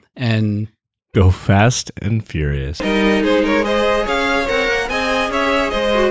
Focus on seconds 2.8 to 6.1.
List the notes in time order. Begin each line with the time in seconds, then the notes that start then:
2.80 G3 D#4 A#4 D#5
3.22 G#3 G#4 C5
3.43 A#4 C#5
3.62 G#4 C5 D#5
4.04 C#4 C#5 F5
4.48 C4 A#4 F#5
4.68 A#3
4.89 C4 G#4 D#5 G#5
5.29 C#4 C#5 E5
5.70 G#3 C5 D#5
5.94 F#4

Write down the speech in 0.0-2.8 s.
And Go fast and furious.